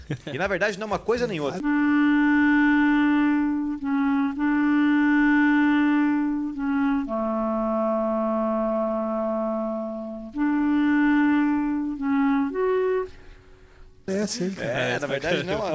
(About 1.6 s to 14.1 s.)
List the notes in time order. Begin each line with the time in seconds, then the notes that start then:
1.60 D4
3.79 C#4
4.36 D4
6.53 C#4
7.05 A3
10.33 D4
11.97 C#4
12.50 F#4